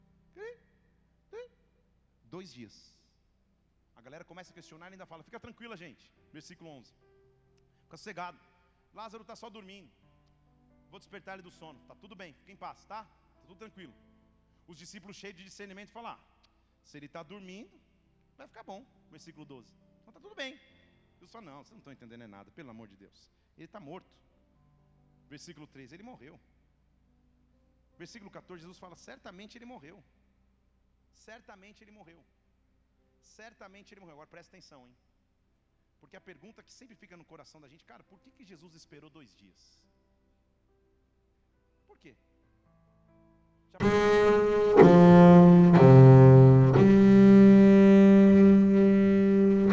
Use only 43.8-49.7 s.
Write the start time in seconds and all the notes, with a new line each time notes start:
43.80 G#3
44.81 F3
45.76 C3
46.76 G3